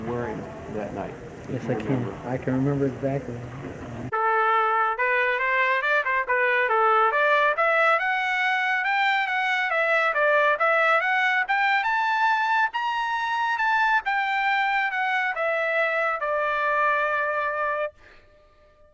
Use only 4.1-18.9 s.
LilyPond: \new Staff \with { instrumentName = "trumpet" } { \time 4/4 \tempo 4 = 139 a'2 b'4 c''4 | d''8 c''8 b'4 a'4 d''4 | e''4 fis''2 g''4 | fis''4 e''4 d''4 e''4 |
fis''4 g''4 a''2 | ais''2 a''4 g''4~ | g''4 fis''4 e''2 | d''1 | }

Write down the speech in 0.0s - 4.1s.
wearing that night? Yes, I can. I can remember exactly. Um,